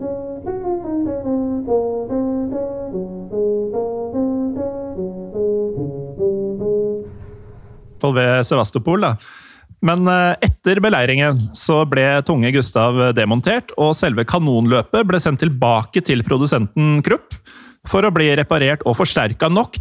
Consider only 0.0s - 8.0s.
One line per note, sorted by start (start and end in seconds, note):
0.00 0.41 C#4
0.46 0.64 F#4
0.64 0.83 F4
0.83 1.04 D#4
1.06 1.23 C#4
1.23 1.64 C4
1.67 2.08 A#3
2.08 2.50 C4
2.51 2.91 C#4
2.91 3.31 F#3
3.31 3.72 G#3
3.72 4.13 A#3
4.13 4.54 C4
4.55 4.95 C#4
4.95 5.32 F#3
5.32 5.73 G#3
5.76 6.17 C#3
6.18 6.59 G3
6.59 7.00 G#3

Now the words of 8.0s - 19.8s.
fall ved Sevastopol. da. Men eh, etter beleiringen så ble Tunge Gustav demontert, og selve kanonløpet ble sendt tilbake til produsenten Krupp for å bli reparert og forsterka nok